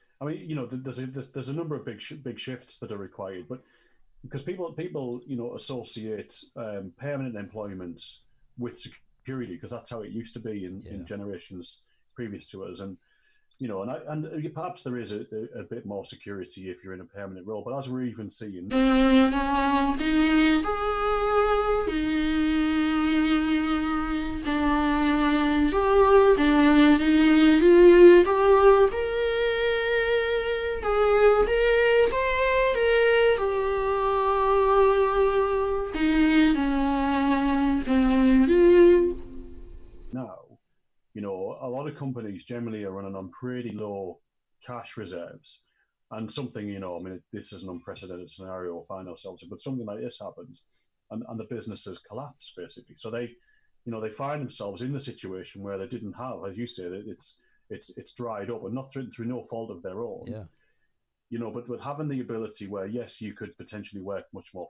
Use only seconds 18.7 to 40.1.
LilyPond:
\new Staff \with { instrumentName = "viola" } { \time 4/4 \tempo 4 = 94 c'4 cis'4 dis'4 gis'4~ | gis'4 dis'2.~ | dis'4 d'2 g'4 | d'4 dis'4 f'4 g'4 |
ais'2. gis'4 | ais'4 c''4 ais'4 g'4~ | g'2. dis'4 | cis'2 c'4 f'4 | }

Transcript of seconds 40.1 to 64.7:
now, you know, a lot of companies generally are running on pretty low cash reserves. And something, you know, I mean, this is an unprecedented scenario we'll find ourselves in, but something like this happens and, and the businesses collapse basically. So they, you know, they find themselves in the situation where they didn't have, as you say, it's it's it's dried up and not through, through no fault of their own. Yeah. You know, but with having the ability where yes, you could potentially work much more